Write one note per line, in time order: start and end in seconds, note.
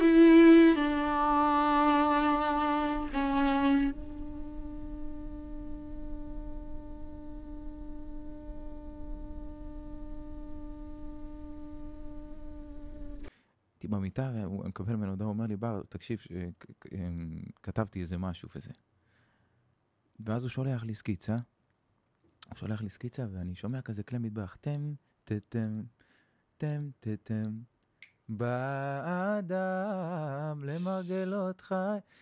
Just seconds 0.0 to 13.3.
0.00 0.75 E4
0.75 3.09 D4
3.13 3.91 C#4
3.91 13.26 D4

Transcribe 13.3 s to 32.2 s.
הייתי במיטה, והוא מקבל ממנו הודעה, הוא אומר לי, בר, תקשיב, אמ, כתבתי איזה משהו וזה. ואז הוא שולח לי סקיצה, הוא שולח לי סקיצה, ואני שומע כזה כלי מטבח, תם, טם, טם, טם, באדם למרגלות חי,